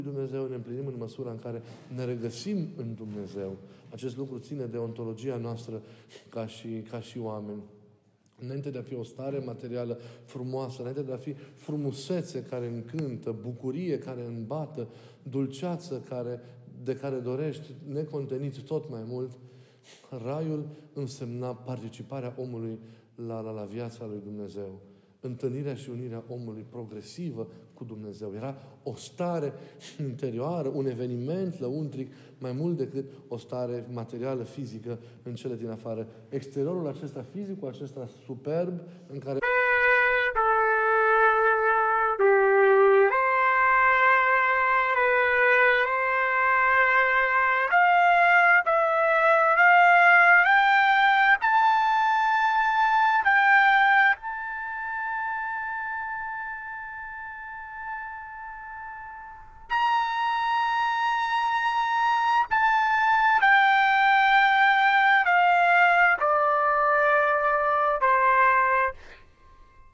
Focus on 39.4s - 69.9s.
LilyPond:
\new Staff \with { instrumentName = "trumpet" } { \time 4/4 \tempo 4 = 65 b'4 a'2 g'4 | c''2 b'4 c''4~ | c''4 f''4 e''4 f''4 | g''4 a''2 g''4 |
a''1~ | a''2 ais''2~ | ais''4 a''4 g''2 | f''4 d''2 c''4 | }